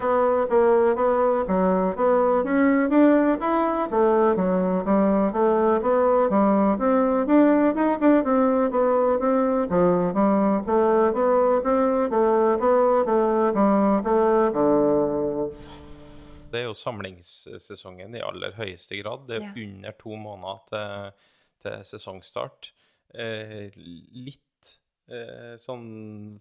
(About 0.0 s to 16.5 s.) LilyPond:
\new Staff \with { instrumentName = "bassoon" } { \time 4/4 \tempo 4 = 124 b4 ais4 b4 fis4 | b4 cis'4 d'4 e'4 | a4 fis4 g4 a4 | b4 g4 c'4 d'4 |
dis'8 d'8 c'4 b4 c'4 | f4 g4 a4 b4 | c'4 a4 b4 a4 | g4 a4 d2 | }